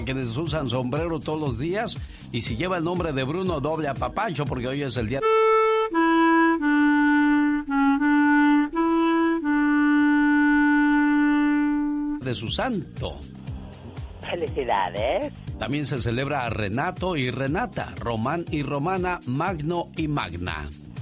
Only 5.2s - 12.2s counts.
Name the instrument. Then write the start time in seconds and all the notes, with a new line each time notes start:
clarinet
5.21 A4
5.91 E4
6.58 D4
7.66 C#4
7.97 D4
8.72 E4
9.40 D4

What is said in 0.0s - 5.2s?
quienes usan sombrero todos los días. Y si lleva el nombre de Bruno, doble a Papacho, porque hoy es el día